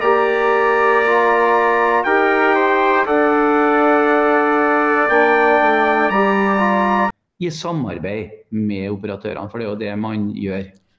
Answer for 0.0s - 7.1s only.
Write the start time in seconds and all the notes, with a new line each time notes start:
0.00 A#3 G4 D5 A#5
1.05 F4
2.04 D#4 G4 A#4 G5
2.55 C5
3.05 D4 A4 D5 F#5
5.08 A#3 D4 G5
5.61 A3
6.09 G3 G4 A#5
6.58 F4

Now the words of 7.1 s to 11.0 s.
i samarbeid med operatørene, for det er jo det man gjør.